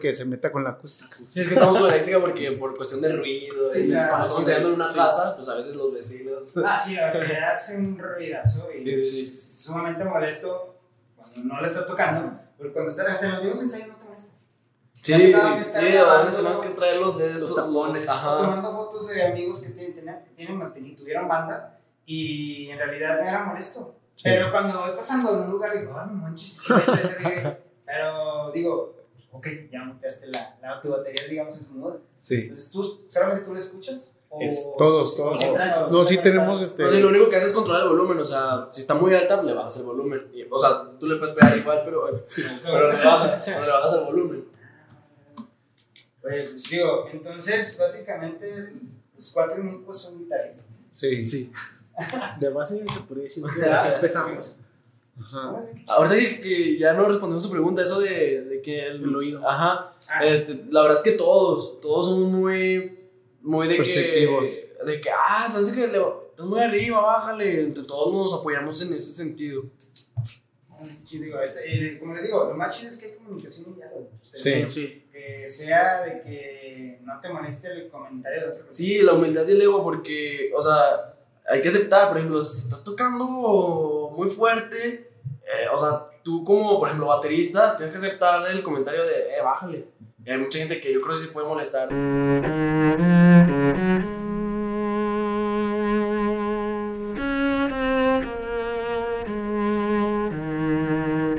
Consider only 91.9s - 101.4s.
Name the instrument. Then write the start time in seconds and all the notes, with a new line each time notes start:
cello
91.90 C#3
92.46 D#3
92.98 F3
93.48 C#3
93.76 F#3
94.00 G#3
97.17 C#4
97.69 C4
98.23 A#3
99.25 G#3
100.31 D#3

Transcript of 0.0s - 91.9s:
que se meta con la acústica. Sí, es que estamos con eléctrica porque por cuestión de ruido Sí, y claro, cuando estamos sí, en una sí. casa, pues a veces los vecinos. Ah, sí, la batería hace un ruidazo y Sí, sí. es sumamente molesto cuando no le está tocando, pero cuando está en los mismos ensayos no te molesta. Sí, sí, sí, a veces tenemos que traerlos de estos tapones. Ajá. Tomando fotos de amigos que tienen, tienen, que tienen y tuvieron banda y en realidad me era molesto. Pero cuando voy pasando en un lugar digo, ah, no manches. Pero digo, ok, ya montaste la, la tu batería, digamos, es muda. Sí. Entonces, ¿tú, ¿solamente tú lo escuchas? ¿O Es todos, sí, todos. No, sí tenemos este. Sí, lo único que haces es controlar el volumen, o sea, si está muy alta, le bajas el volumen. Y, o sea, tú le puedes pegar igual, pero, pero le bajas, pero le bajas el volumen. Pues, pues digo, entonces, básicamente, los cuatro únicos son guitarristas. Sí. Sí. De base se podría decir que así sí, empezamos. Ajá. Ahorita que, que ya no respondimos tu pregunta, eso de, de que el, El oído. Ajá. Ah. Este, la verdad es que todos, todos son muy, muy de Perceptivos. que, de que, ah, sabes que le, estás muy arriba, bájale. Entre todos nos apoyamos en ese sentido. Sí, digo, este, como les digo, lo más chido es que hay comunicación y diálogo. Ustedes Sí. Sí. Que sea de que no te moleste el comentario de otra persona. Sí, la humildad y el ego, porque, o sea, hay que aceptar, por ejemplo, si estás tocando muy fuerte, eh, o sea, tú como, por ejemplo, baterista, tienes que aceptar el comentario de, eh, bájale. Y hay mucha gente que yo creo que sí puede molestar